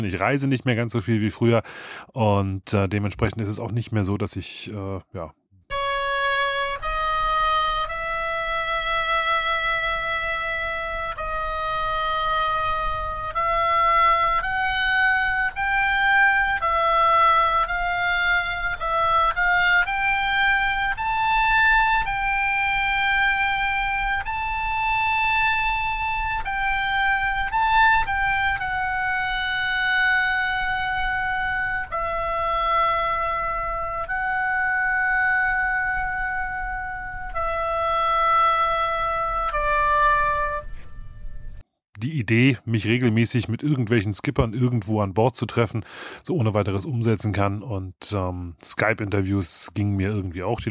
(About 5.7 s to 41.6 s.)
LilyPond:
\new Staff \with { instrumentName = "oboe" } { \time 4/4 \tempo 4 = 55 cis''4 dis''4 e''2~ | e''4 dis''2 e''4 | fis''4 g''4 e''4 f''4 | e''8 f''8 g''4 a''4 g''4~ |
g''4 a''2 g''4 | a''8 g''8 fis''2. | e''2 fis''2~ | fis''4 e''2 d''4 | }